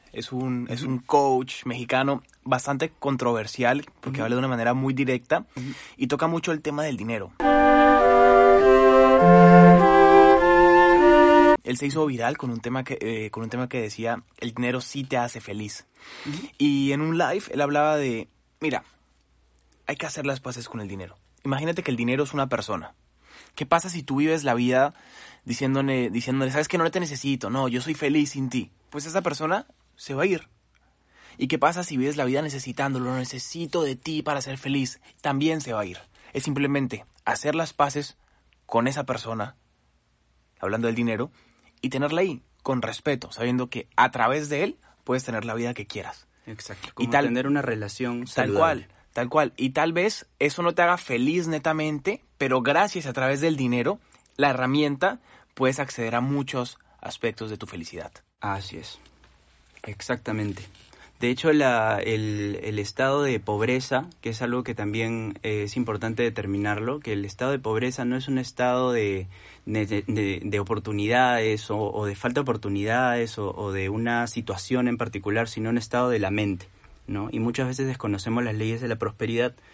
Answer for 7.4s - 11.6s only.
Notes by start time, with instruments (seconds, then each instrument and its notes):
7.40 cello B3, viola D4, saxophone D5, flute G5
7.99 viola G4, flute F5
8.59 cello C4, saxophone C5, flute E5
9.17 cello F3, viola A4, flute F5
9.77 cello E4, viola G4, flute G5
10.37 cello F4, viola F4, flute A5
10.97 cello D4, saxophone D5, flute A#5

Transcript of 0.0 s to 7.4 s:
Es un, es un coach mexicano bastante controversial porque habla de una manera muy directa y toca mucho el tema del dinero.